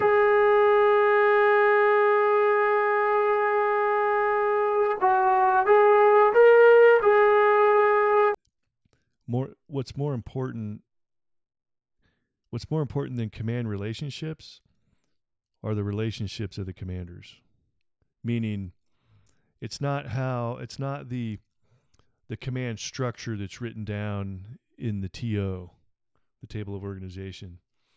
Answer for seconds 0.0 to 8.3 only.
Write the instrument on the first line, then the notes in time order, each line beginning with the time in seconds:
trombone
0.00 G#4
5.00 F#4
5.66 G#4
6.33 A#4
7.02 G#4